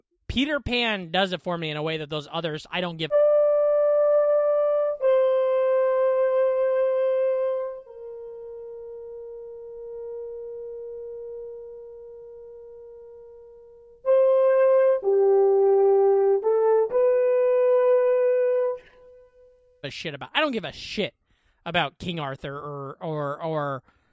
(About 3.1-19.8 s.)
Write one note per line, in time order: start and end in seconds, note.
3.10 5.00 D5
5.00 7.86 C5
7.86 14.04 A#4
14.04 15.00 C5
15.02 16.42 G4
16.42 16.90 A4
16.91 18.81 B4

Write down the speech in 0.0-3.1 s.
peter pan does it for me in a way that those others i don't give